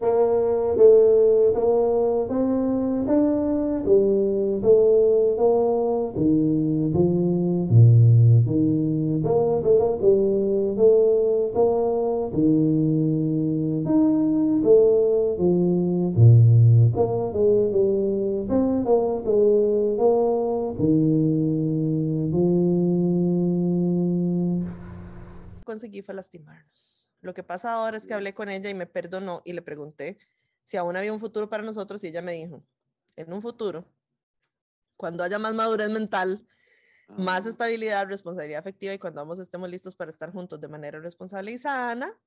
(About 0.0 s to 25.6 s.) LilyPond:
\new Staff \with { instrumentName = "tuba" } { \time 4/4 \tempo 4 = 78 ais4 a4 ais4 c'4 | d'4 g4 a4 ais4 | dis4 f4 ais,4 dis4 | ais8 a16 ais16 g4 a4 ais4 |
dis2 dis'4 a4 | f4 ais,4 ais8 gis8 g4 | c'8 ais8 gis4 ais4 dis4~ | dis4 f2. | }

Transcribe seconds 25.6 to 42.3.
conseguí fue lastimarnos. Lo que pasa ahora es que hablé con ella y me perdonó y le pregunté si aún había un futuro para nosotros y ella me dijo, en un futuro, cuando haya más madurez mental, más estabilidad, responsabilidad afectiva y cuando ambos estemos listos para estar juntos de manera responsable y sana,